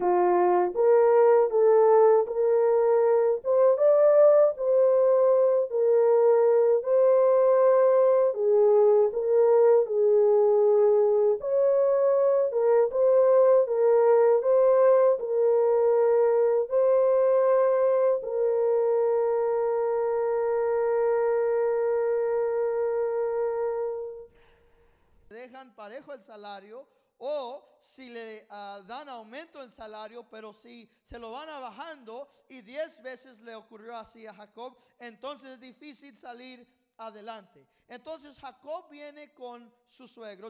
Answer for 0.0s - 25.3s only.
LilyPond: \new Staff \with { instrumentName = "horn" } { \time 4/4 \tempo 4 = 79 f'4 ais'4 a'4 ais'4~ | ais'8 c''8 d''4 c''4. ais'8~ | ais'4 c''2 gis'4 | ais'4 gis'2 cis''4~ |
cis''8 ais'8 c''4 ais'4 c''4 | ais'2 c''2 | ais'1~ | ais'1 | }